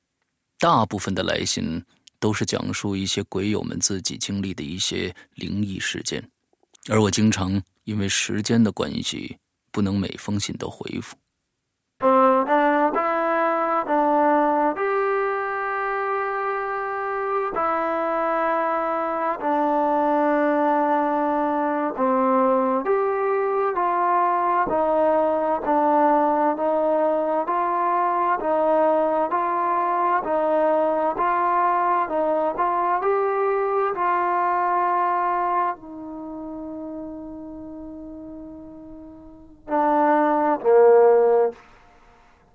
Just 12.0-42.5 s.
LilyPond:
\new Staff \with { instrumentName = "trombone" } { \time 4/4 \tempo 4 = 65 c'8 d'8 e'4 d'4 g'4~ | g'2 e'2 | d'2~ d'8. c'4 g'16~ | g'8. f'4 dis'4 d'4 dis'16~ |
dis'8. f'4 dis'4 f'4 dis'16~ | dis'8. f'4 dis'8 f'8 g'4 f'16~ | f'4.~ f'16 dis'2~ dis'16~ | dis'2 d'4 ais4 | }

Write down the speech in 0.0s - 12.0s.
大部分的来信都是讲述一些鬼友们自己经历的一些灵异事件，而我经常因为时间的关系，不能每封信都回复。